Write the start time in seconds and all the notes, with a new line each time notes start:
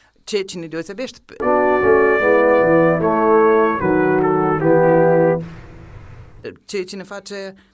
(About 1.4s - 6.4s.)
1.40 B3 D4 F#4 D5
1.80 A3 C#4
2.19 G#3 B3 E4
2.61 E3
2.99 A3 C#5
3.79 D#3 F#3 F#4 B4
4.22 A4
4.59 E3 B3 E4 G4